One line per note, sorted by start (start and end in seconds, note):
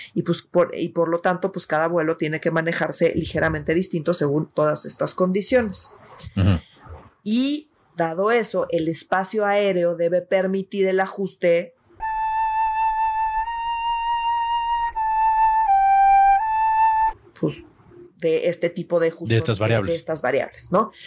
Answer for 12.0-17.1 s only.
12.00 13.44 A5
13.44 14.90 A#5
14.94 15.66 A5
15.66 16.37 G5
16.37 17.11 A5